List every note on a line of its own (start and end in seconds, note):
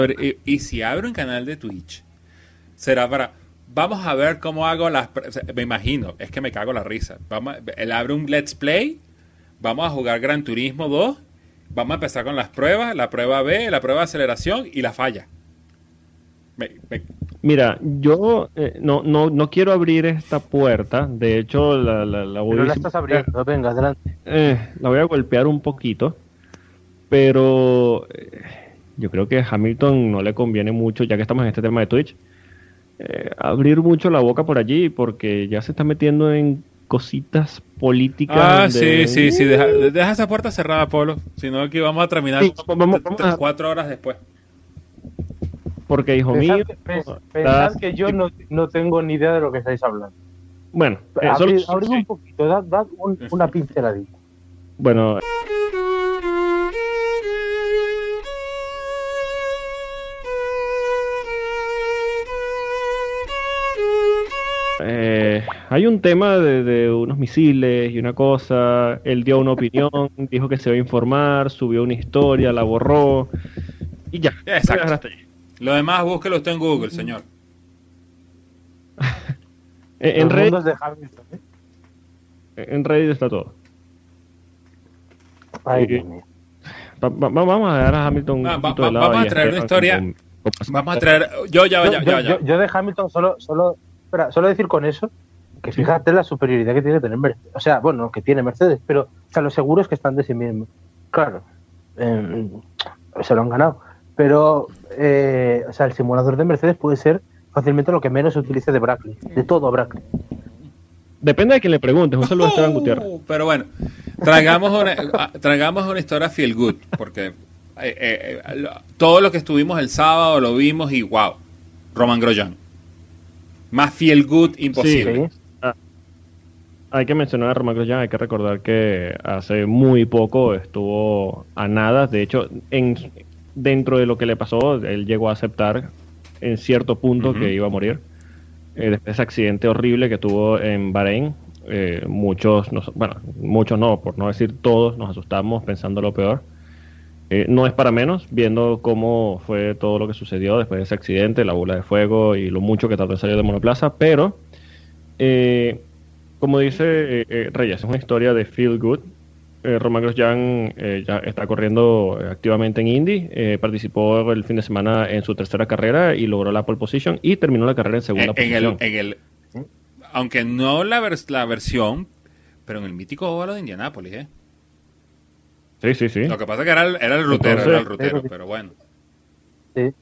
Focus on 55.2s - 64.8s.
55.20 55.46 A#4
55.47 55.72 G#4
55.72 56.22 F#4
56.22 56.72 F4
56.72 57.21 A#4
57.21 58.22 G#4
58.23 60.24 C#5
60.24 61.24 B4
61.24 62.25 A#4
62.25 63.26 B4
63.28 63.76 C#5
63.76 64.26 G#4
64.30 64.79 C#5